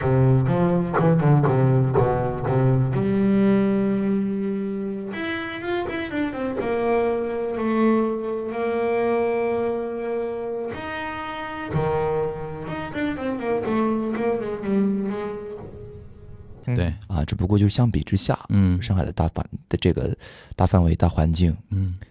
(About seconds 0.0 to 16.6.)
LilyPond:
\new Staff \with { instrumentName = "double bass" } { \time 4/4 \tempo 4 = 123 c4 f4 e8 d8 c4 | b,4 c4 g2~ | g2~ g8 e'4 f'8 | e'8 d'8 c'8 ais2 a8~ |
a4. ais2~ ais8~ | ais2 dis'2 | dis2 dis'8 d'8 c'8 ais8 | a4 ais8 gis8 g4 gis4 | }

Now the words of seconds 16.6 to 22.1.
对对，啊，只不过就是相比之下，嗯。上海的大范的这个大范围、大环境嗯。